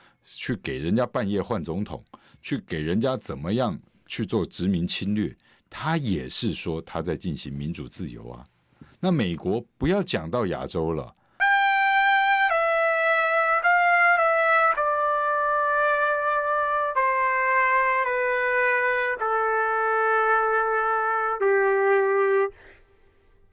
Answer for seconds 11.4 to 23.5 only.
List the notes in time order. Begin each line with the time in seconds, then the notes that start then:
11.40 G5
12.50 E5
13.63 F5
14.17 E5
14.76 D5
16.95 C5
18.04 B4
19.19 A4
21.40 G4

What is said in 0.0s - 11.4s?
去给人家半夜换总统，去给人家怎么样去做殖民侵略？他也是说他在进行民主自由啊，那美国不要讲到亚洲了，